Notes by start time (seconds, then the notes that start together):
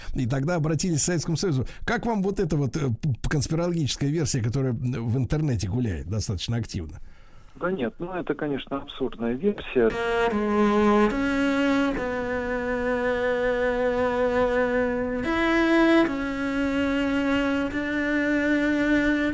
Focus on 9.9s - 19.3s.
9.90 A#3
10.31 G#3
11.10 C#4
11.97 B3
15.23 E4
16.06 C#4
17.71 D4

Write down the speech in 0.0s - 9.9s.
И тогда обратились к Советскому Союзу. Как вам вот эта вот э, конспирологическая версия, которая в интернете гуляет достаточно активно? Да нет, ну это, конечно, абсурдная версия.